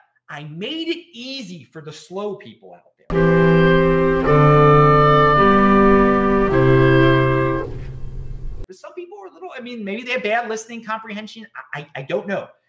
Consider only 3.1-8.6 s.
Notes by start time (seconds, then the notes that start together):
3.10 E3 C4 G4 C5
4.25 D3 A4 D5
5.35 G3 B3 G4
6.47 C3 E4 C5